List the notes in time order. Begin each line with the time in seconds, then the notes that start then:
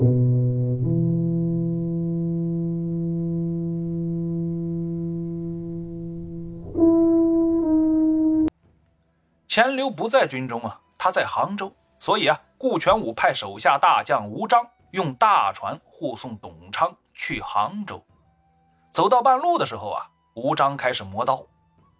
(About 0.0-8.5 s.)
0.00 B2
0.82 E3
6.78 E4
7.61 D#4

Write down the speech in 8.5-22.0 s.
钱镠不在军中啊，他在杭州，所以啊，顾全武派手下大将吴章用大船护送董昌去杭州。走到半路的时候啊，吴章开始磨刀。